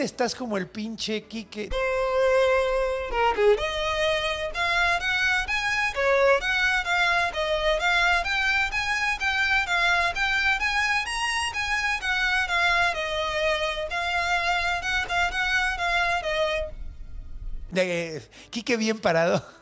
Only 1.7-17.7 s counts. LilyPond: \new Staff \with { instrumentName = "violin" } { \time 4/4 \tempo 4 = 128 c''2. ais'8 gis'8 | dis''2 f''4 fis''4 | gis''4 cis''4 fis''4 f''4 | dis''4 f''4 g''4 gis''4 |
g''4 f''4 g''4 gis''4 | ais''4 gis''4 fis''4 f''4 | dis''2 f''2 | fis''8 f''8 fis''4 f''4 dis''4 | }